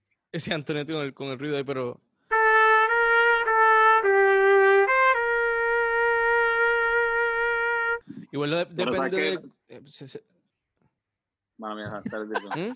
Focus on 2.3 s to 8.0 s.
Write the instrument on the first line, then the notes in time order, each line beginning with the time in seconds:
trumpet
2.31 A4
2.88 A#4
3.46 A4
4.03 G4
4.87 C5
5.14 A#4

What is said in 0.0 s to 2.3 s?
ese Antonio con el, con el ruido ahí, pero